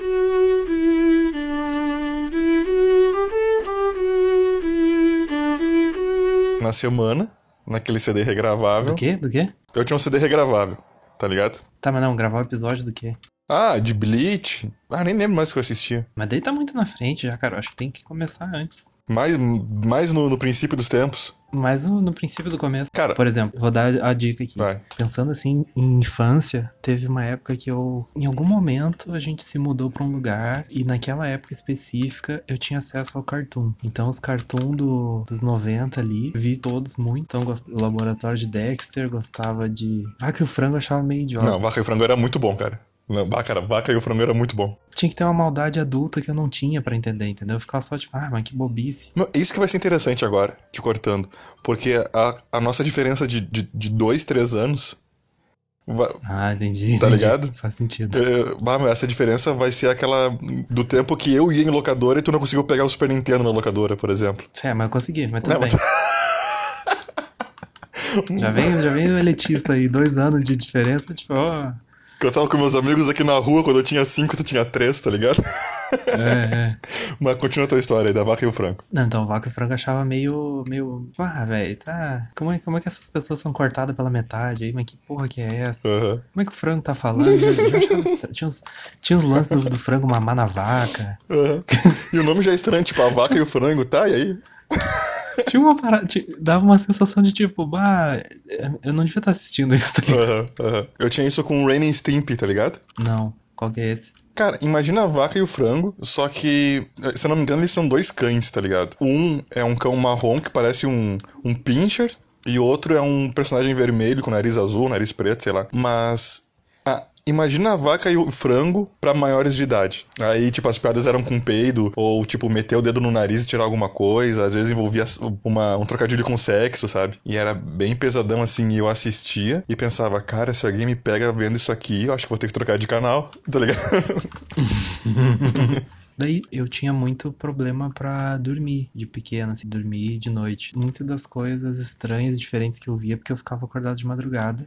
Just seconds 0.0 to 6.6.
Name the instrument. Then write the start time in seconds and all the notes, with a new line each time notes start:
viola
0.00 F#4
0.67 E4
1.32 D4
2.32 E4
2.65 F#4
3.13 G4
3.30 A4
3.65 G4
3.94 F#4
4.62 E4
5.28 D4
5.59 E4
5.94 F#4